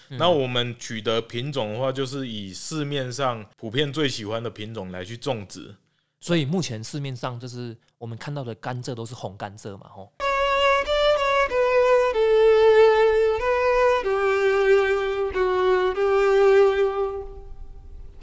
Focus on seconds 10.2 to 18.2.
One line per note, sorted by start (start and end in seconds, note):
10.20 10.84 C#5
10.86 11.17 D5
11.17 11.49 C#5
11.50 12.13 B4
12.13 13.39 A4
13.39 14.03 B4
14.03 15.31 G4
15.34 15.94 F#4
15.94 17.22 G4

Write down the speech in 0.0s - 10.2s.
嗯那我们取得品种的话，就是以市面上普遍最喜欢的品种来去种植所以目前市面上就是我们看到的甘蔗都是红甘蔗嘛，吼。